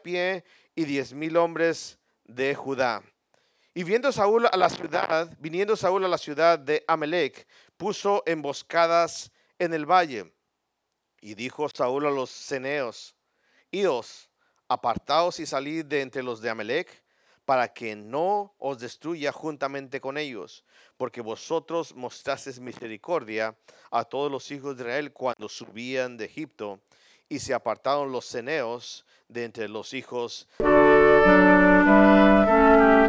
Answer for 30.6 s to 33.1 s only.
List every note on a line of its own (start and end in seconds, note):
30.60 31.23 D3
30.60 31.23 F#4
30.60 31.85 A4
30.60 31.84 D5
31.23 31.85 F#3
31.23 32.47 D4
31.85 32.47 G3
31.85 32.46 B4
31.85 33.08 E5
32.46 33.08 A3
32.46 33.08 C#4
32.46 32.77 A4
32.79 33.08 G4